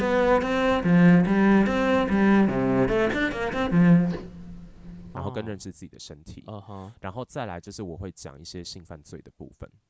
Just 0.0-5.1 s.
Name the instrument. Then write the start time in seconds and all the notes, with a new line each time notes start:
cello
0.00 B3
0.41 C4
0.83 F3
1.26 G3
1.66 C4
2.09 G3
2.48 C3
2.88 A3
3.13 D4
3.31 A#3
3.53 C4
3.70 F3